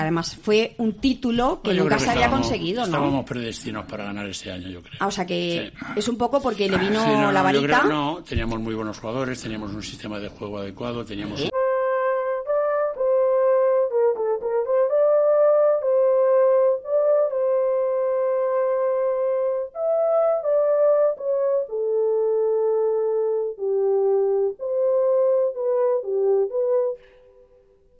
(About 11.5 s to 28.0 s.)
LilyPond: \new Staff \with { instrumentName = "horn" } { \time 4/4 \tempo 4 = 124 c''2 d''4 c''4~ | c''4 ais'8 a'8 ais'8 c''8 d''4~ | d''4 c''2 d''4 | c''1~ |
c''4 e''4. d''4. | cis''4 a'2.~ | a'4 g'2 c''4~ | c''4 b'4 g'4 b'4 | }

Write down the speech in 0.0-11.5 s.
además fue un título que Yo nunca se había conseguido, ¿no? Estábamos predestinados para ganar este año, yo creo. Ah, o sea que Sí. es un poco porque le vino Sí, no, la no, yo varita. creo- no, teníamos muy buenos jugadores, teníamos un sistema de juego adecuado, teníamos ¿Eh?